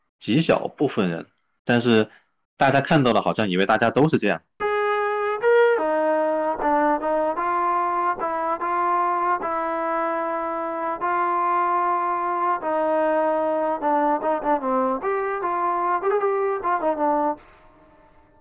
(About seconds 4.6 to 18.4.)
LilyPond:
\new Staff \with { instrumentName = "trombone" } { \time 4/4 \tempo 4 = 150 gis'2 ais'4 dis'4~ | dis'4 d'4 dis'4 f'4~ | f'4 e'4 f'2 | e'1 |
f'1 | dis'2. d'4 | dis'8 d'8 c'4 g'4 f'4~ | f'8 g'16 gis'16 g'4 f'8 dis'8 d'4 | }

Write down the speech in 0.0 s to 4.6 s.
极小部分人，但是大家看到的，好像以为大家都是这样。